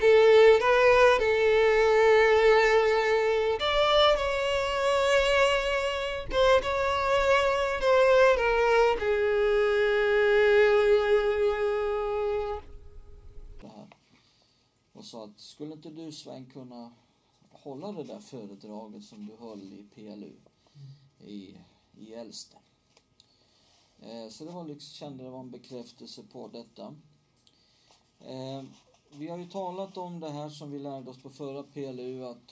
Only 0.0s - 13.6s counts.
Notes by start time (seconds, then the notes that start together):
0.00 A4
0.60 B4
1.19 A4
3.59 D5
4.16 C#5
6.31 C5
6.62 C#5
7.80 C5
8.36 A#4
8.99 G#4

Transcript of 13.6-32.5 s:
det här. Och sa att skulle inte du Sven kunna hålla det där föredraget som du höll i PLU i, i Äldste. Eh, så det var liksom, kände det var en bekräftelse på detta. Eh, vi har ju talat om det här som vi lärde oss på förra PLU att